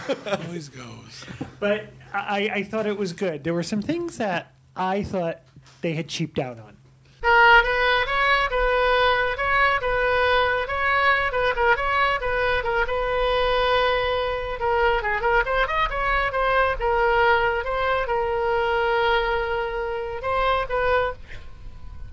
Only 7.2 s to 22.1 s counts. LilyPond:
\new Staff \with { instrumentName = "oboe" } { \time 4/4 \tempo 4 = 138 ais'4 b'4 cis''4 b'4~ | b'4 cis''4 b'2 | cis''4. b'8 ais'8 cis''4 b'8~ | b'8 ais'8 b'2.~ |
b'4 ais'4 gis'8 ais'8 c''8 dis''8 | cis''4 c''4 ais'2 | c''4 ais'2.~ | ais'2 c''4 b'4 | }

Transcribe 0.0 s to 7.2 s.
always goes. but I, I thought it was good. There were some things that I thought they had cheaped out on.